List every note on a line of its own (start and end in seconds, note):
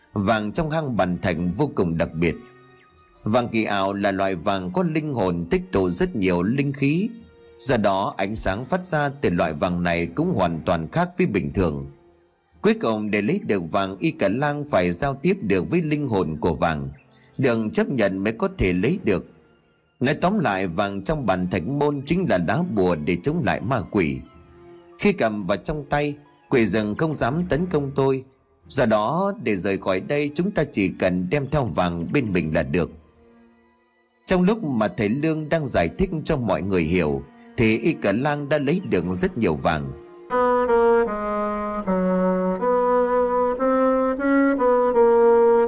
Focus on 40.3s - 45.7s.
40.30 40.67 B3
40.67 41.05 A#3
41.06 41.82 G#3
41.86 42.59 F#3
42.59 43.55 B3
43.58 44.16 C4
44.18 44.56 C#4
44.57 44.93 B3
44.93 45.68 A#3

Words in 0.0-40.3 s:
Vàng trong hang bàn thạch vô cùng đặc biệt. Vàng kỳ ảo là loại vàng có linh hồn tích tụ rất nhiều linh khí. Do đó ánh sáng phát ra từ loại vàng này cũng hoàn toàn khác với bình thường. Cuối cùng, để lấy được vàng, Y Cả Lang phải giao tiếp được với linh hồn của vàng. Đừng chấp nhận mới có thể lấy được. Nói tóm lại, vàng trong bản thạch môn chính là đá bùa để chống lại ma quỷ. Khi cầm vào trong tay, Quỷ rừng không dám tấn công tôi. Do đó, để rời khỏi đây, chúng ta chỉ cần đem theo vàng bên mình là được. Trong lúc mà thầy Lương đang giải thích cho mọi người hiểu, Thì Y Cả Lang đã lấy được rất nhiều vàng.